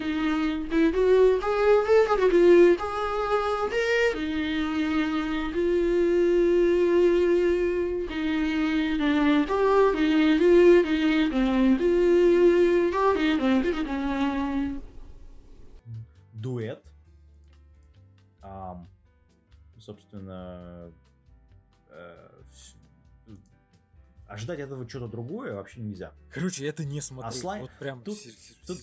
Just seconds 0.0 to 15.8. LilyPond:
\new Staff \with { instrumentName = "viola" } { \time 4/4 \tempo 4 = 130 dis'4. e'8 fis'4 gis'4 | a'8 gis'16 fis'16 f'4 gis'2 | ais'4 dis'2. | f'1~ |
f'4. dis'2 d'8~ | d'8 g'4 dis'4 f'4 dis'8~ | dis'8 c'4 f'2~ f'8 | g'8 dis'8 c'8 f'16 dis'16 cis'2 | }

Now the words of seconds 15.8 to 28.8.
дуэт. А, собственно, э, ожидать этого что-то другое вообще нельзя. Короче, это не смотреть. А слай... Вот прям тут, тут